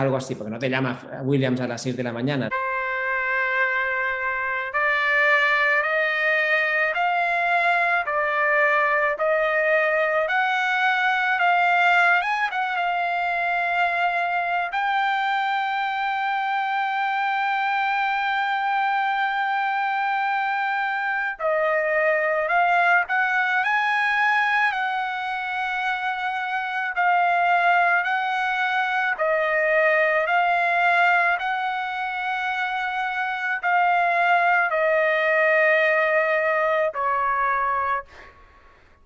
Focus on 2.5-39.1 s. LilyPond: \new Staff \with { instrumentName = "trumpet" } { \time 4/4 \tempo 4 = 54 c''2 d''4 dis''4 | f''4 d''4 dis''4 fis''4 | f''8. gis''16 fis''16 f''4.~ f''16 g''4~ | g''1~ |
g''4 dis''4 f''8 fis''8 gis''4 | fis''2 f''4 fis''4 | dis''4 f''4 fis''2 | f''4 dis''2 cis''4 | }